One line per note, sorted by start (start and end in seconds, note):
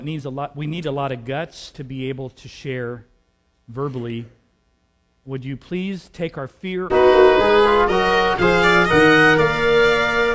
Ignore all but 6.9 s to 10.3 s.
6.90 7.13 B3
6.90 7.63 D#4
6.90 7.39 F#4
6.90 7.87 B4
7.13 7.38 A#3
7.38 7.87 G#3
7.38 7.88 G#4
7.65 7.90 F4
7.87 8.37 F#3
7.87 8.40 F#4
7.87 8.38 A#4
7.87 8.36 D#5
8.38 8.88 F3
8.38 8.88 G#4
8.38 8.63 C5
8.38 8.87 F5
8.63 8.84 D5
8.84 10.35 A#4
8.84 9.34 D#5
8.84 9.39 F#5
8.92 9.38 D#3
9.37 10.35 A#3
9.37 10.35 D5
9.37 10.35 F5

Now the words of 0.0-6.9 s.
needs a lot we need a lot of guts to be able to share verbally. Would you please take our fear